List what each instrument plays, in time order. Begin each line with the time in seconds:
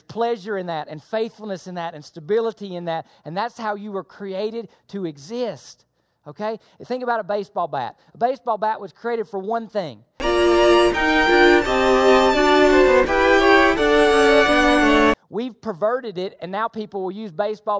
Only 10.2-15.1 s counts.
10.20 cello A#3, viola F4, violin D5 A#5
10.91 cello D#4, viola D#4, violin A#4 G5
11.27 cello D4, viola F4
11.61 cello C4, viola G4, violin D#5 A5
12.33 cello D4, viola F#4, violin D5
12.71 violin C5
12.86 cello B3
13.06 cello E4, viola G4, violin B4 G5
13.39 violin C#5
13.75 cello D4, viola A4, violin D5 F#5
14.10 cello C#4
14.46 cello B3, viola D4
14.81 cello A3, violin C#5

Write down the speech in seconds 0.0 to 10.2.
pleasure in that, and faithfulness in that, and stability in that. And that's how you were created to exist. Okay? Think about a baseball bat. A baseball bat was created for one thing.